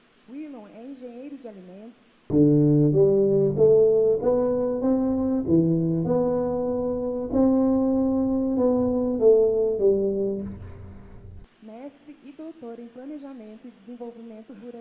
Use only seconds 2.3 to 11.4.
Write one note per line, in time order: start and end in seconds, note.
2.30 2.92 D3
2.92 3.54 G3
3.56 4.19 A3
4.21 4.81 B3
4.81 5.44 C4
5.47 6.04 E3
6.04 7.29 B3
7.32 8.57 C4
8.57 9.19 B3
9.19 9.79 A3
9.79 10.41 G3